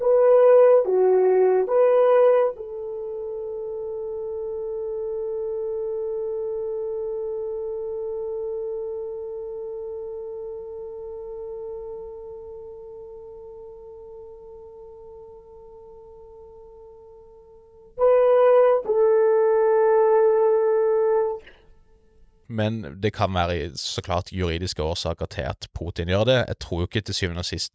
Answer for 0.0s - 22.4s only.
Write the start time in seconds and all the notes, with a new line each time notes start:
0.00 B4
0.85 F#4
1.67 B4
2.56 A4
17.97 B4
18.85 A4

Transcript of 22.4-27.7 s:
men det kan være så klart juridiske årsaker til at Putin gjør det. Jeg tror jo ikke til syvende og sist